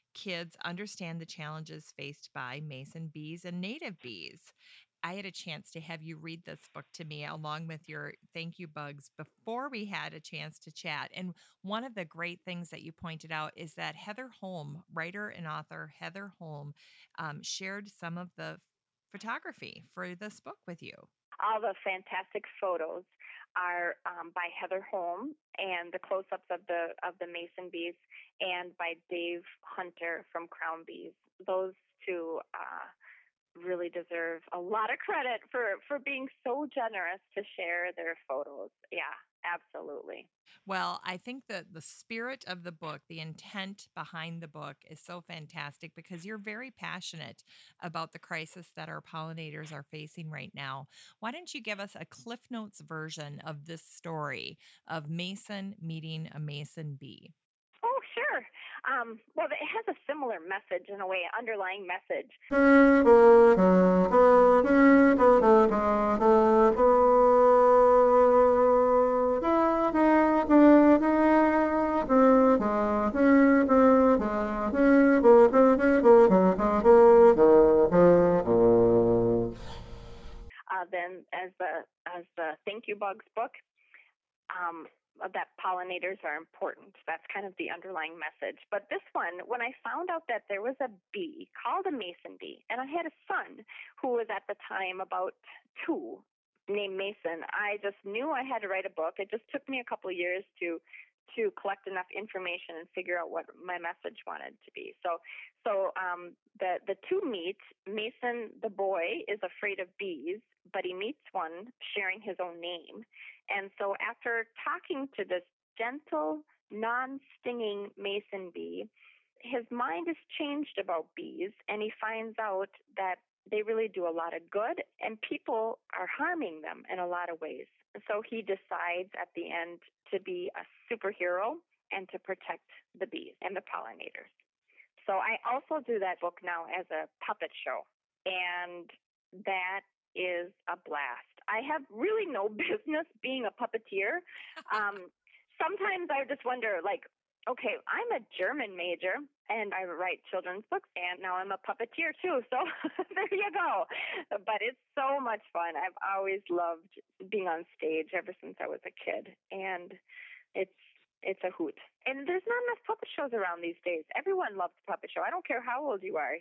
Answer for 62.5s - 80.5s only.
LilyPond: \new Staff \with { instrumentName = "bassoon" } { \time 4/4 \tempo 4 = 113 cis'4 ais4 fis4 b4 | cis'4 b8 a8 gis4 a4 | b1~ | b4 e'4 dis'4 d'4 |
dis'2 c'4 gis4 | cis'4 c'4 gis4 cis'4 | ais8 c'8 cis'8 ais8 fis8 gis8 ais4 | dis4 f4 ais,2 | }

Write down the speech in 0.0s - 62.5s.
kids understand the challenges faced by mason bees and native bees. I had a chance to have you read this book to me along with your thank you bugs before we had a chance to chat. And one of the great things that you pointed out is that Heather Holm, writer and author Heather Holm, um, shared some of the photography for this book with you. All the fantastic photos are um, by Heather Holm and the close-ups of the of the mason bees, and by Dave Hunter from Crown Bees. Those two. Uh, really deserve a lot of credit for for being so generous to share their photos. Yeah, absolutely. Well, I think that the spirit of the book, the intent behind the book is so fantastic because you're very passionate about the crisis that our pollinators are facing right now. Why don't you give us a Cliff Notes version of this story of Mason meeting a Mason bee? Oh, sure. Um, well, it has a similar message in a way, underlying message